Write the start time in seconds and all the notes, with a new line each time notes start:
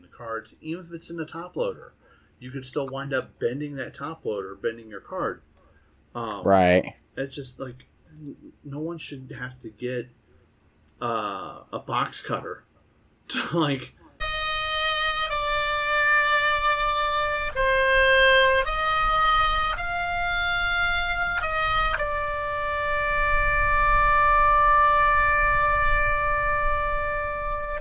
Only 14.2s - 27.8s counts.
14.20 D#5
15.29 D5
17.55 C5
18.65 D#5
19.76 F5
21.41 D#5
21.98 D5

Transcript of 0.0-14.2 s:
the cards. Even if it's in the top loader, you could still wind up bending that top loader, bending your card. Um, right It's just like no one should have to get uh, a box cutter to like